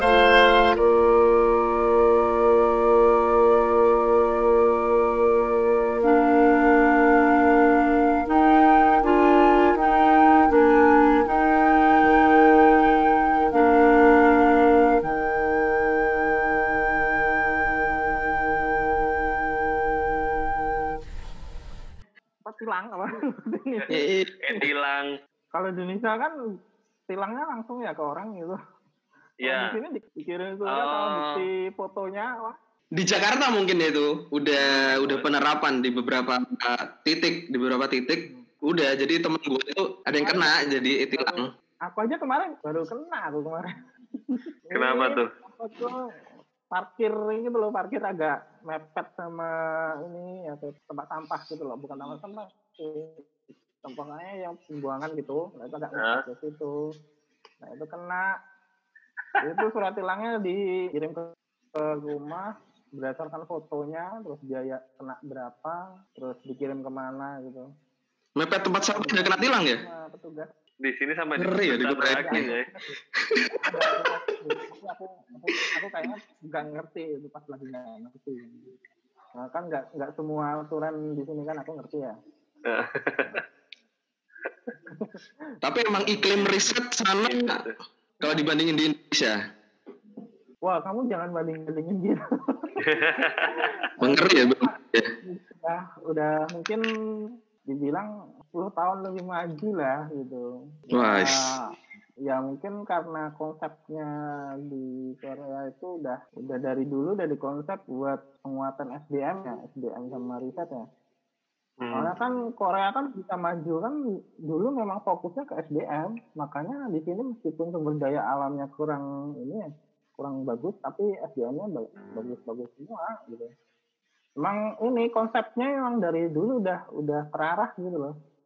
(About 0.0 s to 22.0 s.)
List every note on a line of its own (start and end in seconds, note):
0.00 0.75 A3
0.00 6.01 F4
0.00 0.75 C5
0.00 0.75 F5
0.76 8.27 A#3
0.76 21.01 A#4
0.76 6.01 D5
6.02 8.26 D4
6.02 8.27 F5
8.26 9.01 D#4
8.26 9.02 D#4
8.26 9.02 G5
9.02 9.74 D4
9.02 9.78 F4
9.02 9.77 G#5
9.74 10.49 D#4
9.74 10.48 D#4
9.74 10.53 G5
10.48 11.25 A#3
10.48 11.23 D4
10.48 11.26 G#5
11.25 13.50 D#4
11.25 12.02 D#4
11.25 13.51 G5
12.03 13.52 D#3
13.51 15.02 A#3
13.51 15.01 D4
13.51 15.01 F5
15.01 21.02 D#3
15.01 21.01 D#4
15.01 21.02 G5